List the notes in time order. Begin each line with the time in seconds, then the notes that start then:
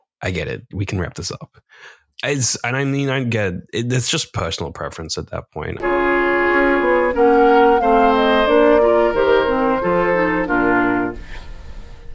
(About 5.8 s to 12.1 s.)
5.80 C#3 F4 G#4 C#5
6.48 C#4
6.80 B3
7.11 A#3 C#4 A#4 F#5
7.79 A3 C4 C5 F5
8.14 D#5
8.46 A#3 D4 D5
8.80 F4 A#4
9.13 D#3 G4 C5
9.46 C4
9.81 F3 F4 A4
10.13 D#4
10.45 A#2 D4 F4 A#4